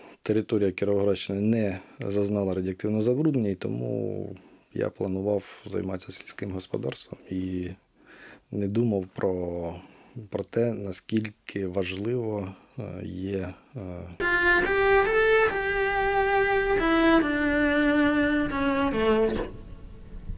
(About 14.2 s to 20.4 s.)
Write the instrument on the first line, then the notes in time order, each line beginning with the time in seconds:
cello
14.20 F4
14.65 G4
15.06 A4
15.49 G4
16.79 E4
17.21 D4
18.50 C#4
18.92 A3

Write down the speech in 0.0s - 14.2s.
територія Кіровоградщини не зазнала радіоактивного забруднення, і тому я планував займатися сільським господарством і не думав про, про те, наскільки важливо е, є е,